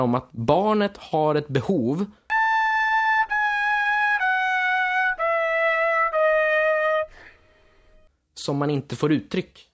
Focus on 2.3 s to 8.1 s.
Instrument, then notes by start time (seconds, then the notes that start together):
trumpet
2.30 A5
3.28 G#5
4.19 F#5
5.18 E5
6.12 D#5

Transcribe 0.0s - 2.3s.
om att barnet har ett behov